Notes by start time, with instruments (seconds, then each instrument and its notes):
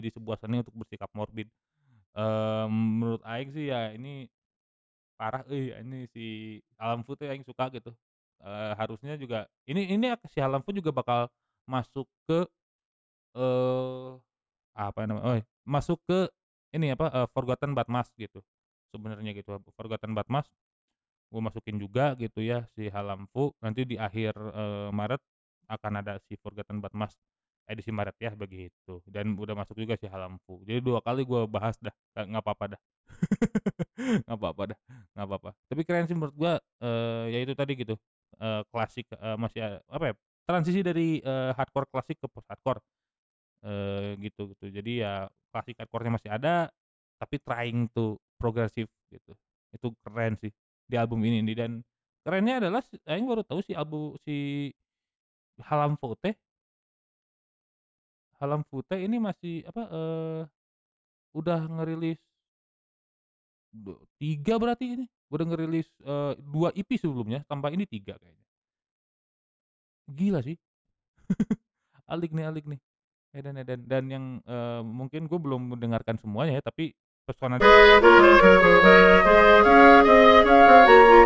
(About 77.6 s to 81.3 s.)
77.60 bassoon G#3, clarinet G#4, oboe B4, flute D#5
78.00 bassoon A#3, clarinet F4, oboe A#4, flute C#5
78.17 bassoon G#3, oboe C5
78.39 bassoon F#3, clarinet A#4, oboe C#5
78.60 bassoon F3, clarinet G#4
78.81 bassoon F#3, clarinet A#4, flute D#5
79.24 bassoon G#3, clarinet G#4, oboe C5
79.63 bassoon C#4, oboe C#5, flute F5
80.03 bassoon C4, oboe D#5, flute D#5
80.44 bassoon C#4, oboe C#5, flute F5
80.67 bassoon C4
80.83 bassoon A#3, clarinet F#4, flute A#5
81.08 clarinet F4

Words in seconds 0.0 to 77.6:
jadi Sebuah Seni Untuk Bersikap Morbid. Eee, menurut aing sih ya ini parah euy, ini si Halamfu teh aing suka gitu, eee, harusnya juga ini ini si Halamfu juga bakal masuk ke, eee, apa nama oh masuk ke ini apa, eee, Forgotten But Must gitu, sebenarnya gitu, Forgotten But Must gua masukin juga gitu ya si Halamfu, nanti di akhir, eee, Maret akan ada si Forgotten But Must edisi Maret ya begitu, dan udah masuk juga si Halamfu. Jadi 2 kali gua bahas dah, nggak papa dah. Nggak papa dah, nggak papa. Tapi keren sih menurut gua, eee, ya itu tadi gitu, eee, klasik, eee, masih a apa ya, transisi dari, eee, hardcore klasik ke post-hardcore, eee, gitu gitu. Jadi ya klasik hardcore-nya masih ada, tapi trying to progressive gitu, itu keren sih di album ini nih dan kerennya adalah si aing baru tahu si albu si Halamfu teh Halamfu teh ini masih apa, eee, udah ngerilis 3 berarti ini. Udah ngerilis, eee, 2 EP sebelumnya tambah ini 3 kayaknya. Gila sih. Alik nih alik nih. Edan edan dan yang, eee, mungkin gue belum mendengarkan semuanya ya, tapi Pesona